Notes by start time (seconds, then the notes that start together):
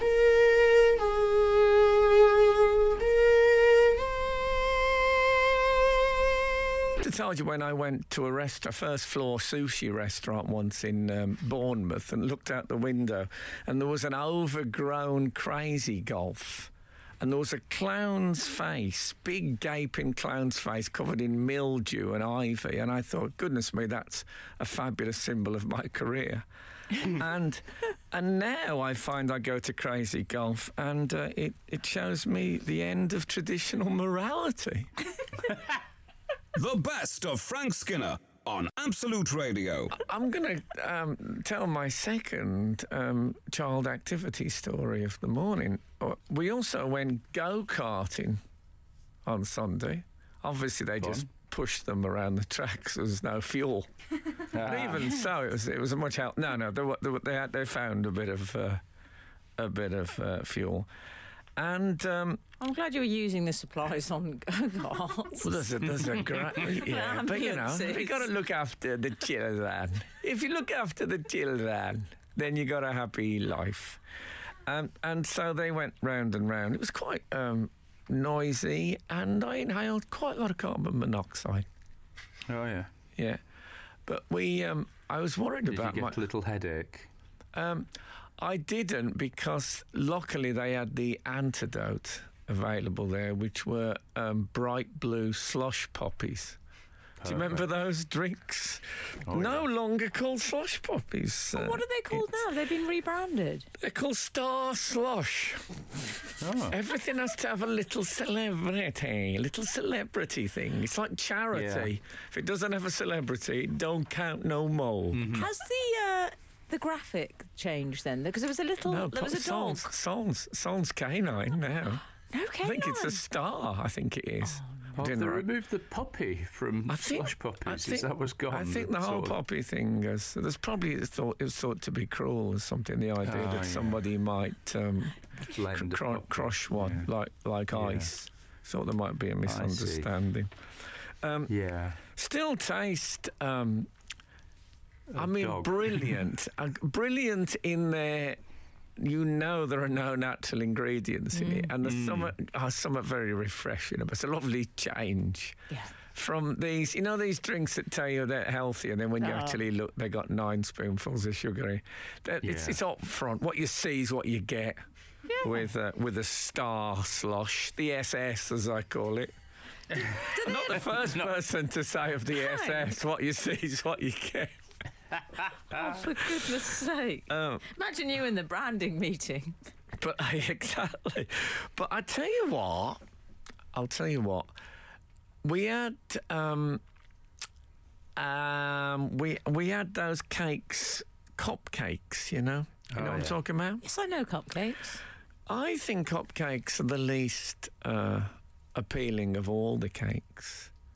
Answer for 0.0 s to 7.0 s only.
0.00 A#4
0.98 G#4
3.00 A#4
3.98 C5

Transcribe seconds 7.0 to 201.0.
have told you when I went to a restaurant, first floor sushi restaurant once in um, Bournemouth and looked out the window, and there was an overgrown crazy golf. And there was a clown's face, big gaping clown's face covered in mildew and ivy. And I thought, goodness me, that's a fabulous symbol of my career. and and now I find I go to crazy golf and uh, it, it shows me the end of traditional morality. The best of Frank Skinner on Absolute Radio. I'm going to um, tell my second um, child activity story of the morning. Uh, We also went go karting on Sunday. Obviously, they just pushed them around the tracks. There was no fuel. But even so, it was it was a much help. No, no, they, they, they had they found a bit of uh, a bit of uh, fuel, and. Um, I'm glad you were using the supplies on go-karts. Well, there's a, there's a great, yeah, but you know, you Ambulances. got to look after the children. If you look after the children, then you got a happy life. Um, and so they went round and round. It was quite um, noisy, and I inhaled quite a lot of carbon monoxide. Oh, yeah. Yeah, but we, um, I was worried Did you about get my. a little headache? Um, I didn't because luckily they had the antidote available there, which were um, bright blue slush puppies. Do you remember those drinks? Oh, no longer called slush puppies. uh, what are they called now? They've been rebranded. They're called Star Slush. Oh. Everything has to have a little celebrity, a little celebrity thing. It's like charity. If it doesn't have a celebrity, don't count no more. Mm-hmm. Has the uh, the graphic change then? Because there was a little, No, there was a dog. Sounds, sounds, sounds canine now. Okay, I think it's a star. I think it is. I Oh, didn't they write- removed the puppy from I think, slush puppies. I Is that what's gone? I think the whole sort of- poppy thing is. There's probably it's thought it was thought to be cruel or something. The idea Ah, that yeah. somebody might um, cr- crush one Yeah. like like Yeah. ice. Thought there might be a see. misunderstanding. Yeah. Still taste. Um, I mean, dog. brilliant, uh, brilliant in there. You know there are no natural ingredients in it, and there's some are some are very refreshing. But it's a lovely change Yeah. from these. You know these drinks that tell you they're healthy, and then when you Oh. actually look, they got nine spoonfuls of sugar. That- It's, Yeah. it's up front. What you see is what you get with uh, with a star slosh, the SS as I call it. I'm not the first person to say of the SS, what you see is what you get. Oh, for goodness sake. Um, Imagine you in the branding meeting. But exactly. But I tell you what, I'll tell you what. We had um, um, we we had those cakes, cupcakes. You know, you know what I'm yeah. talking about. Yes, I know cupcakes. I think cupcakes are the least uh, appealing of all the cakes